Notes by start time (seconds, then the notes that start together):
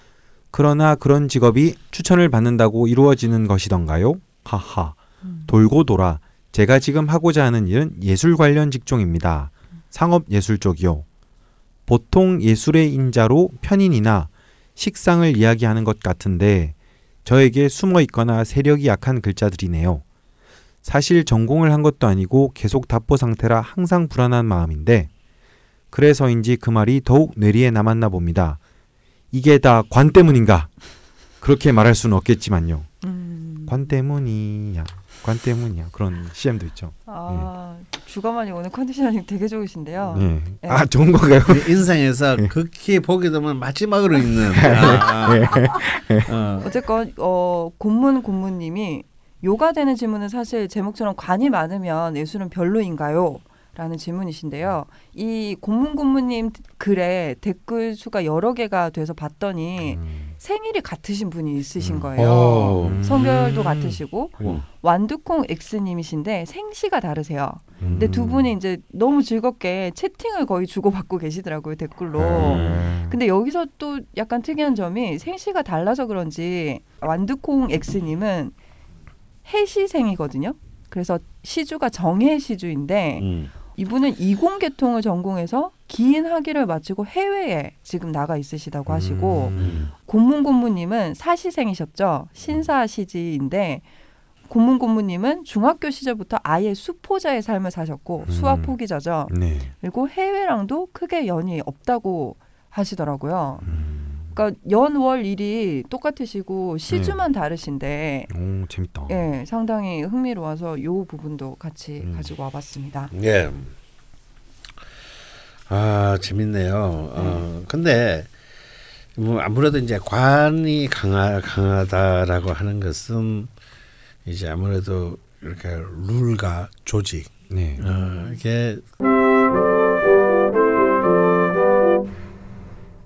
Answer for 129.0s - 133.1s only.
129.00 C4 G4 E5
129.52 F#3 A4 D5
130.01 G3 B3 G4
130.28 F4
130.51 A3 C4 E4 C5
130.77 G3
131.01 F3 A4 D5
131.53 G3 B3 G4
131.81 F4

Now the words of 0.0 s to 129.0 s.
그러나 그런 직업이 추천을 받는다고 이루어지는 것이던가요? 하하. 음. 돌고 돌아 제가 지금 하고자 하는 일은 예술 관련 직종입니다. 상업 예술 쪽이요. 보통 예술의 인자로 편인이나 식상을 이야기하는 것 같은데 저에게 숨어 있거나 세력이 약한 글자들이네요. 사실 전공을 한 것도 아니고 계속 답보 상태라 항상 불안한 마음인데 그래서인지 그 말이 더욱 뇌리에 남았나 봅니다. 이게 다 관 때문인가? 그렇게 말할 수는 없겠지만요. 음. 관 때문이야. 관 때문이야. 그런 CM도 있죠. 아 주가만이 오늘 컨디션이 되게 좋으신데요. 예. 네. 아 좋은 건가요? 그 인생에서 극히 보게 되면 마지막으로 있는. 아, 아. 어. 어쨌건 어 곤문 곤문님이 요가 되는 질문은 사실 제목처럼 관이 많으면 예술은 별로인가요? 라는 질문이신데요. 이 곤문 곤문님 글에 댓글 수가 여러 개가 돼서 봤더니 음. 생일이 같으신 분이 있으신 음. 거예요. 오. 음. 성별도 같으시고 우와. 완두콩 X님이신데 생시가 다르세요. 근데 두 음. 분이 이제 너무 즐겁게 채팅을 거의 주고받고 계시더라고요 댓글로. 음. 근데 여기서 또 약간 특이한 점이 생시가 달라서 그런지 완두콩 X님은 해시생이거든요. 그래서 시주가 정해 시주인데 음. 이분은 이공 계통을 전공해서 긴 학위를 마치고 해외에 지금 나가 있으시다고 하시고 음. 고문고문님은 사시생이셨죠. 신사시지인데 고문고문님은 중학교 시절부터 아예 수포자의 삶을 사셨고 음. 수학 포기자죠. 네. 그리고 해외랑도 크게 연이 없다고 하시더라고요. 음. 그러니까 연월 일이 똑같으시고 시주만 다르신데 오 재밌다. 예, 상당히 흥미로워서 요 부분도 같이 음. 가지고 와봤습니다. 예. 아 재밌네요. 어, 근데 뭐 아무래도 이제 관이 강하 강하다라고 하는 것은 이제 아무래도 이렇게 룰과 조직 네. 어, 이게